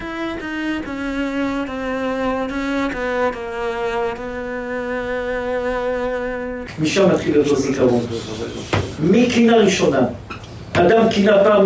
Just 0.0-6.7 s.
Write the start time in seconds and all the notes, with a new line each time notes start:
0.00 E4
0.40 D#4
0.85 C#4
1.67 C4
2.49 C#4
2.92 B3
3.33 A#3
4.16 B3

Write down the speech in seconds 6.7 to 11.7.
משם מתחיל להיות לו זיכרון. מי קינה ראשונה? אדם קינה פעם